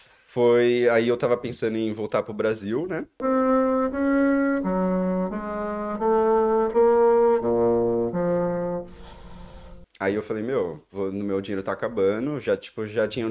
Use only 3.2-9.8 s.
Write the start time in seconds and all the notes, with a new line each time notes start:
3.20 C4
3.91 C#4
4.63 F#3
5.30 G#3
5.98 A3
6.73 A#3
7.40 A#2
8.12 F3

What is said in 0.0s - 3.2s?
foi. Aí eu tava pensando em voltar pro Brasil, né?